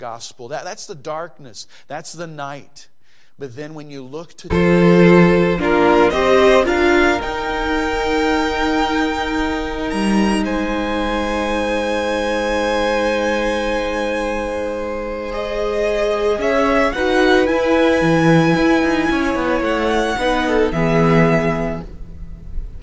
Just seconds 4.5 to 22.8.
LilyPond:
<<
  \new Staff \with { instrumentName = "violin" } { \time 4/4 \tempo 4 = 111 c''2 ais'4 dis''4 | f''4 g''2.~ | g''2 ais''4 gis''4~ | gis''1~ |
gis''1 | dis''2 e''4 fis''4 | gis''1 | fis''2 e''2 | }
  \new Staff \with { instrumentName = "violin" } { \time 4/4 a'2 f'4 c''4 | ais'1~ | ais'2. c''4~ | c''1~ |
c''1~ | c''2 cis''4 b'4~ | b'2. cis''4~ | cis''4 b'8 a'8 gis'2 | }
  \new Staff \with { instrumentName = "viola" } { \time 4/4 f'2 d'4 g'4 | f'4 dis'2.~ | dis'1~ | dis'1~ |
dis'1 | gis'2. fis'4 | e'1~ | e'4 dis'4 b2 | }
  \new Staff \with { instrumentName = "cello" } { \time 4/4 f2 ais4 c'4 | d'4 dis'2.~ | dis'2 g4 gis4~ | gis1~ |
gis1~ | gis2 cis'4 dis'4 | e'4 e4 e'8 dis'8 cis'8 b8 | a4 b4 e2 | }
>>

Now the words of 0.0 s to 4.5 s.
gospel. That, that's the darkness, that's the night. But then when you look to